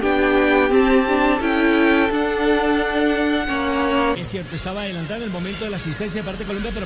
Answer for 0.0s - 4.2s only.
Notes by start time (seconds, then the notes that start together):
0.00 B3 D4 G4 G5
0.69 C4 A5
1.08 D4
1.36 C#4 E4 A4 G5
2.10 D4 F#5
3.47 A#3 C#4 C#5